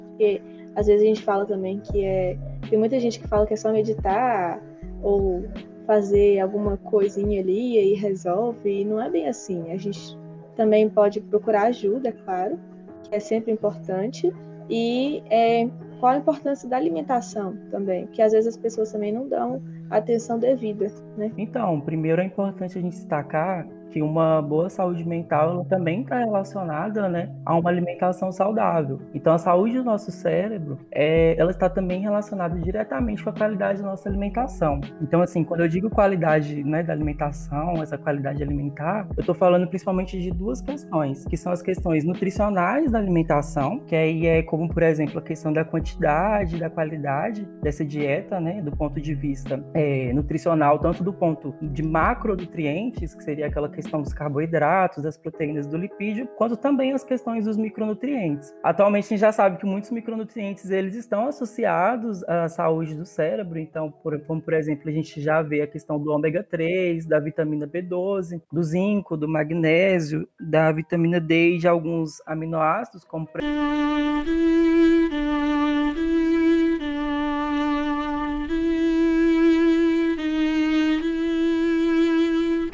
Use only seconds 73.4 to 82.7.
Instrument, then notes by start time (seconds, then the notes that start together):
viola
73.40 D4
74.26 E4
75.10 D4
75.95 E4
76.79 D4
78.48 E4
80.17 D#4
81.00 E4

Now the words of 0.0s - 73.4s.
Porque às vezes a gente fala também que é tem muita gente que fala que é só meditar ou fazer alguma coisinha ali e resolve, e não é bem assim. A gente também pode procurar ajuda, é claro, que é sempre importante, e é, qual a importância da alimentação também, que às vezes as pessoas também não dão atenção devida, né? Então, primeiro é importante a gente destacar que uma boa saúde mental também está relacionada né, a uma alimentação saudável. Então, a saúde do nosso cérebro, é, ela está também relacionada diretamente com a qualidade da nossa alimentação. Então, assim, quando eu digo qualidade né, da alimentação, essa qualidade alimentar, eu estou falando principalmente de duas questões, que são as questões nutricionais da alimentação, que aí é como, por exemplo, a questão da quantidade, da qualidade dessa dieta, né, do ponto de vista é, nutricional, tanto do ponto de macronutrientes, que seria aquela questão questão dos carboidratos, das proteínas do lipídio, quanto também as questões dos micronutrientes. Atualmente a gente já sabe que muitos micronutrientes eles estão associados à saúde do cérebro, então, por, como por exemplo, a gente já vê a questão do ômega 3, da vitamina B12, do zinco, do magnésio, da vitamina D e de alguns aminoácidos, como por